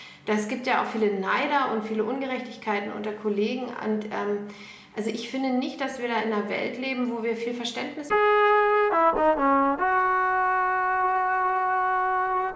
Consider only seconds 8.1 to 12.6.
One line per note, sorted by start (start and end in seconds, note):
8.10 8.91 G#4
8.91 9.13 E4
9.16 9.37 D#4
9.37 9.78 C#4
9.78 12.55 F#4